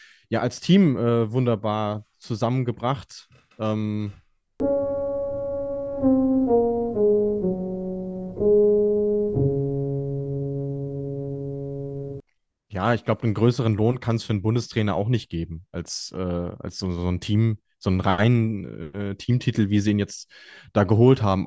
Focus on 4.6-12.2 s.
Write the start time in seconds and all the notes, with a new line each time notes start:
4.60 C#4
6.01 C4
6.47 A#3
6.94 G#3
7.41 F#3
8.39 G#3
9.35 C#3